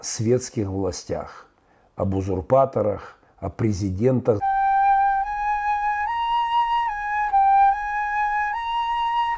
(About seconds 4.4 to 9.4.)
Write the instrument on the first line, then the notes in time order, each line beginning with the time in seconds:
flute
4.40 G5
5.23 G#5
6.06 A#5
6.88 G#5
7.31 G5
7.71 G#5
8.53 A#5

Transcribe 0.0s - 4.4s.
светских властях, об узурпаторах, о президентах,